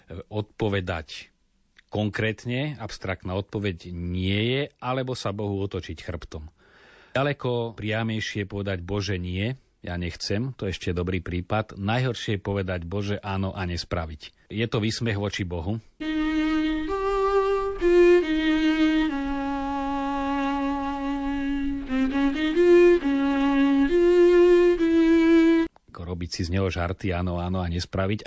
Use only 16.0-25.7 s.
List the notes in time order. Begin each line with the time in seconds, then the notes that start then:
16.00 D#4
16.88 G4
17.81 F4
18.22 D#4
19.09 C#4
21.88 C4
22.11 C#4
22.34 D#4
22.54 F4
23.02 C#4
23.89 F4
24.78 E4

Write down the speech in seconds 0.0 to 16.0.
odpovedať Konkrétne abstraktná odpoveď nie je, alebo sa Bohu otočiť chrbtom. Ďaleko priamejšie povedať Bože nie, ja nechcem, to je ešte dobrý prípad. Najhoršie je povedať Bože áno a nespraviť. Je to výsmech voči Bohu,